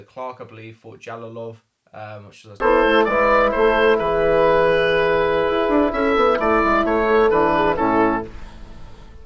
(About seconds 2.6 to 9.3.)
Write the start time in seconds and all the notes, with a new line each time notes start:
2.60 B3 E4 A4 C5
2.84 A3
3.04 G#3 E4 B4 D5
3.51 A3 A4 C5
3.97 E3 G#4 B4
5.46 E4
5.68 D4
5.92 C#4 A4 E5
6.15 B3
6.39 A3 E4 D5
6.64 G#3
6.84 A3 C#5
7.06 A4
7.30 E3 D4 B4
7.55 G#4
7.75 A2 C#4 E4 A4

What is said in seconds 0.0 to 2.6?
Clarke, I believe, fought Jalolov um, which was